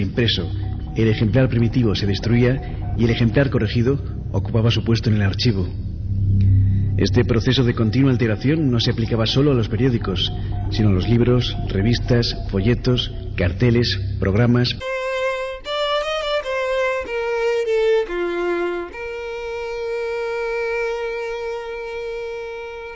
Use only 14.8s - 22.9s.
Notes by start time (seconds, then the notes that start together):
14.80 C5
15.65 D5
16.02 D#5
16.22 D5
16.43 C5
17.06 A#4
17.65 A4
18.07 F4
18.92 A#4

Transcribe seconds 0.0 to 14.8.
impreso, el ejemplar primitivo se destruía y el ejemplar corregido ocupaba su puesto en el archivo. Este proceso de continua alteración no se aplicaba solo a los periódicos, sino a los libros, revistas, folletos, carteles, programas,